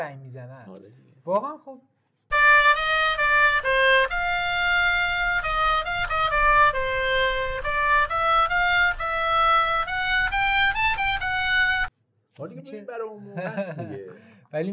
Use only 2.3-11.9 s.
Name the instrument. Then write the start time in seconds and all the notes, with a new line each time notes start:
oboe
2.31 D5
2.75 D#5
3.17 D5
3.63 C5
4.10 F5
5.43 D#5
5.85 F5
6.09 D#5
6.30 D5
6.73 C5
7.63 D5
8.09 E5
8.49 F5
8.98 E5
9.86 F#5
10.31 G5
10.74 A5
10.97 G5
11.20 F#5